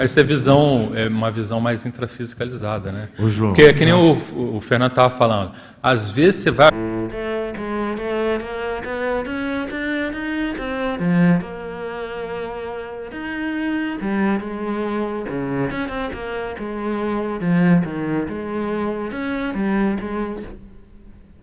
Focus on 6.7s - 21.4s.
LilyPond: \new Staff \with { instrumentName = "cello" } { \time 4/4 \tempo 4 = 140 a,4 a4 gis4 a4 | ais4 b4 cis'4 d'4 | dis'4 c'4 f4 ais4~ | ais2. dis'4~ |
dis'4 g4 gis2 | cis4 cis'8 c'8 ais4 gis4~ | gis4 f4 dis4 gis4~ | gis4 cis'4 g4 gis4 | }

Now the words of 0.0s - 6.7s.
Essa é visão, é uma visão mais intrafisicalizada, né? Ô, João, Porque é que nem o, o Fernando estava falando, às vezes você vai